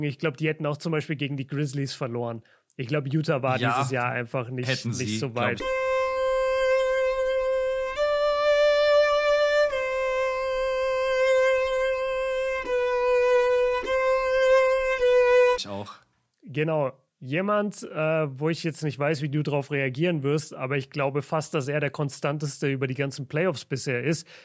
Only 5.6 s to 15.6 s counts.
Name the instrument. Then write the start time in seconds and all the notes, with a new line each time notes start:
violin
5.60 C5
7.96 D5
9.70 C5
12.65 B4
13.85 C5
14.99 B4